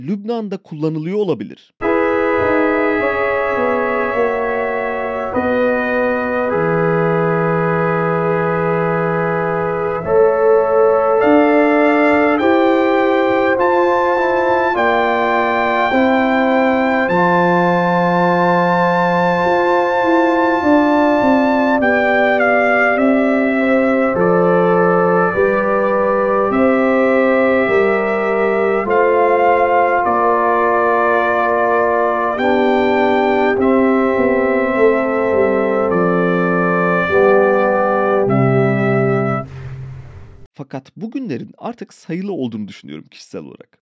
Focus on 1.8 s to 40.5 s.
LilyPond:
<<
  \new Staff \with { instrumentName = "trumpet" } { \time 4/4 \tempo 4 = 51 e''2. dis''4 | e''1 | f''4 g''4 a''4 g''4~ | g''4 a''2.~ |
a''4 g''8 f''8 e''4 d''4~ | d''4 e''2 f''4 | d''2 g''4 e''4~ | e''4 d''2 e''4 | }
  \new Staff \with { instrumentName = "horn" } { \time 4/4 b'4 cis''2 b'4~ | b'2. cis''4 | d''4 c''2 d''4 | c''1 |
d''2~ d''8 c''4. | b'4 c''4 ais'4 c''4 | ais'2 g'2 | a'2 g'2 | }
  \new Staff \with { instrumentName = "trombone" } { \time 4/4 gis'2 fis'2 | gis'2. a'4~ | a'4 g'4 f'8 e'8 f'4 | e'4 f'2.~ |
f'4 g'2 a'4 | g'2. f'4~ | f'2 d'4 c'4~ | c'2 b4 g4 | }
  \new Staff \with { instrumentName = "tuba" } { \time 4/4 e'8 dis'8 cis'8 b8 ais4 b4 | e2. a4 | d'4 e'4 f'4 ais4 | c'4 f2 f'8 e'8 |
d'8 c'8 b4 c'4 f4 | g4 c'4 g4 a4 | ais2 b4 c'8 b8 | a8 g8 f4 g4 c4 | }
>>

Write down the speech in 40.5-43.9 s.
Fakat bugünlerin artık sayılı olduğunu düşünüyorum kişisel olarak.